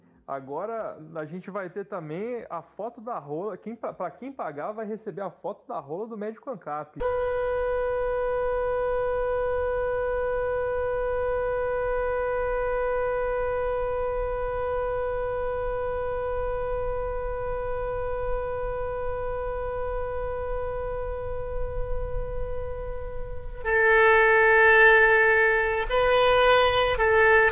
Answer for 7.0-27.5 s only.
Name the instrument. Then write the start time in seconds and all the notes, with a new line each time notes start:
oboe
7.00 B4
23.64 A4
25.89 B4
26.97 A4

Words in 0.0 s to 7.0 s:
Agora a gente vai ter também a foto da rola. Quem, pra quem pagar, vai receber a foto da rola do médico ANCAP.